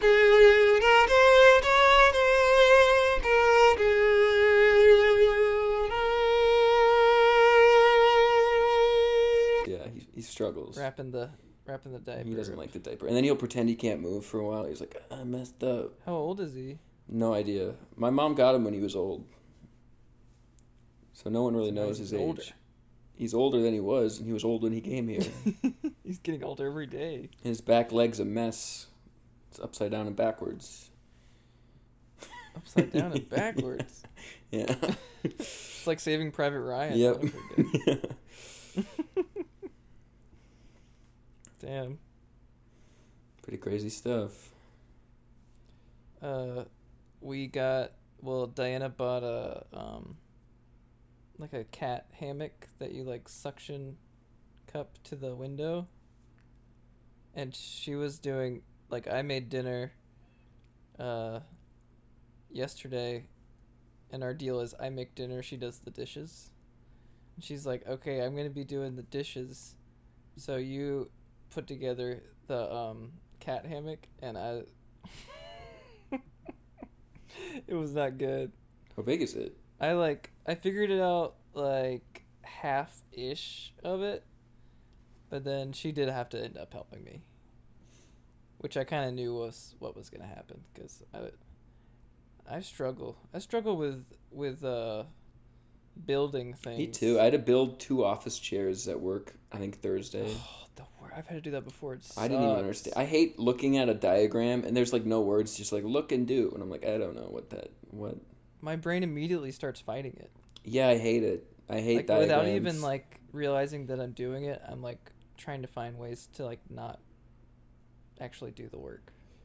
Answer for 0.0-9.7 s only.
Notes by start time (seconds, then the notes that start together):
0.01 G#4
0.80 A#4
1.08 C5
1.62 C#5
2.12 C5
3.23 A#4
3.77 G#4
5.89 A#4